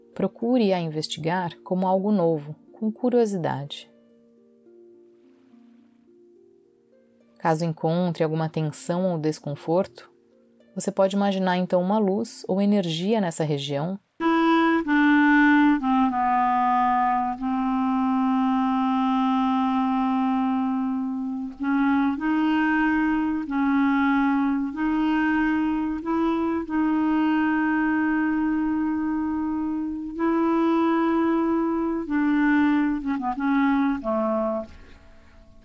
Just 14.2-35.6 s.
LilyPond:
\new Staff \with { instrumentName = "clarinet" } { \time 4/4 \tempo 4 = 94 e'4 d'4. c'8 b4~ | b4 c'2.~ | c'2.~ c'8 cis'8~ | cis'8 dis'2 cis'4.~ |
cis'8 dis'2 e'4 dis'8~ | dis'1~ | dis'4 e'2. | d'4. cis'16 b16 cis'4 a4 | }